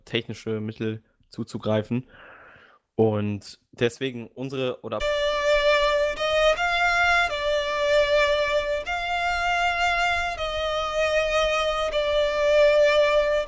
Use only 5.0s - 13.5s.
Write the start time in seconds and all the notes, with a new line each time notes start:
5.00 D5
6.16 D#5
6.57 F5
7.29 D5
8.86 F5
10.37 D#5
11.92 D5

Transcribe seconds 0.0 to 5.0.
technische Mittel zuzugreifen. Und deswegen unsere oder